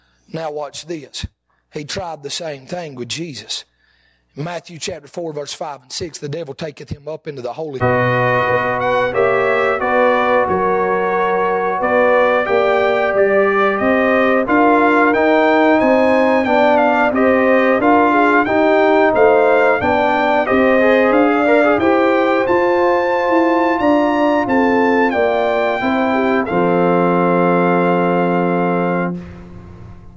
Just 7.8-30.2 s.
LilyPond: <<
  \new Staff \with { instrumentName = "trumpet" } { \time 4/4 \tempo 4 = 90 dis''4. fis''8 e''4 d''4 | cis''2 d''4 g''4 | d''4 dis''4 f''4 g''4 | gis''4 g''8 f''8 dis''4 f''4 |
g''4 f''4 g''4 dis''4 | f''4 g''4 a''2 | ais''4 a''4 g''2 | f''1 | }
  \new Staff \with { instrumentName = "horn" } { \time 4/4 b'2 cis''4 b'4 | ais'2 b'4 d''4~ | d''4 c''4 ais'2 | c''4 d''4 c''4 ais'8 gis'8 |
g'4 c''4 d''4 c''4~ | c''16 d''8. c''2. | d''4 a'4 d''4 c''8 g'8 | a'1 | }
  \new Staff \with { instrumentName = "trombone" } { \time 4/4 fis'2 g'4 fis'4~ | fis'2. g'4~ | g'2 f'4 dis'4~ | dis'4 d'4 g'4 f'4 |
dis'2 d'4 g'8 gis'8~ | gis'8 ais'16 gis'16 g'4 f'2~ | f'2. e'4 | c'1 | }
  \new Staff \with { instrumentName = "tuba" } { \time 4/4 b,4 b4 ais4 b4 | fis2 b4 ais4 | g4 c'4 d'4 dis'4 | c'4 b4 c'4 d'4 |
dis'4 a4 b4 c'4 | d'4 e'4 f'4~ f'16 e'8. | d'4 c'4 ais4 c'4 | f1 | }
>>